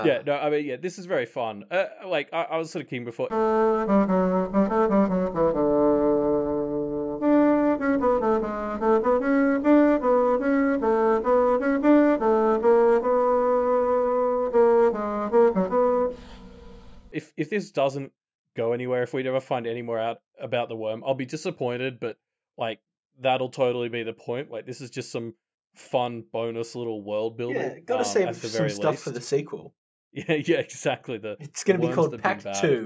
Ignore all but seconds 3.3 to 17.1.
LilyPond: \new Staff \with { instrumentName = "bassoon" } { \time 4/4 \tempo 4 = 150 a4. g8 fis4 g8 a8 | g8 fis8 e8 d2~ d8~ | d4.~ d16 d'4. cis'8 b16~ | b16 a8 gis4 a8 b8 cis'4 d'16~ |
d'8. b4 cis'4 a4 b16~ | b8. cis'8 d'4 a4 ais8.~ | ais16 b2.~ b8. | ais4 gis4 ais8 fis8 b4 | }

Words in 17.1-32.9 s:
If if this doesn't go anywhere, if we never find any more out about the worm, I'll be disappointed. But like that'll totally be the point. Like this is just some fun bonus little world building. Yeah, gotta um, save the some stuff least. for the sequel. Yeah, yeah, exactly. The It's going to be called the Pact 2.